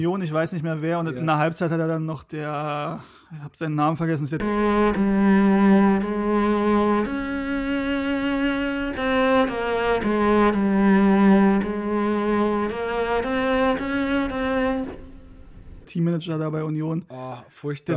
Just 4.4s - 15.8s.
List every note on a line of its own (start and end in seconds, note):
4.40 4.94 G#3
4.95 6.01 G3
6.01 7.05 G#3
7.05 8.92 C#4
8.96 9.48 C4
9.48 10.02 A#3
10.03 10.53 G#3
10.53 11.60 G3
11.63 12.69 G#3
12.69 13.23 A#3
13.23 13.77 C4
13.78 14.30 C#4
14.30 14.83 C4